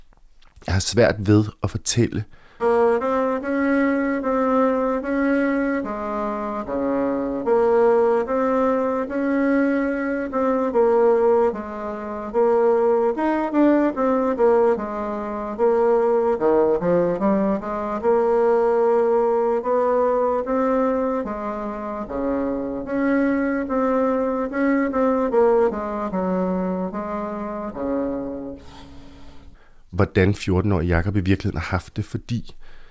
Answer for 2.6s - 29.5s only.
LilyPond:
\new Staff \with { instrumentName = "bassoon" } { \time 4/4 \tempo 4 = 74 ais8 c'8 cis'4 c'4 cis'4 | gis4 cis4 ais4 c'4 | cis'4. c'8 ais4 gis4 | ais4 dis'8 d'8 c'8 ais8 gis4 |
ais4 dis8 f8 g8 gis8 ais4~ | ais4 b4 c'4 gis4 | cis4 cis'4 c'4 cis'8 c'8 | ais8 gis8 fis4 gis4 cis4 | }